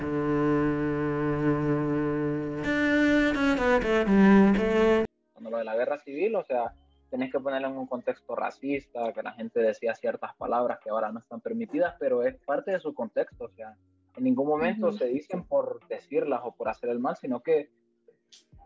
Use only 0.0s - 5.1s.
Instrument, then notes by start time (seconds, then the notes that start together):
cello
0.00 D3
2.64 D4
3.35 C#4
3.57 B3
3.82 A3
4.06 G3
4.57 A3